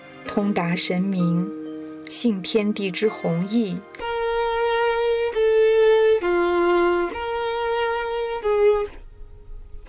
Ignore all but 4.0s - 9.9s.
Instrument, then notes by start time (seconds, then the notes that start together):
violin
4.00 A#4
5.34 A4
6.21 F4
7.13 A#4
8.42 G#4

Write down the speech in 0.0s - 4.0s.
通达神明，信天地之弘毅，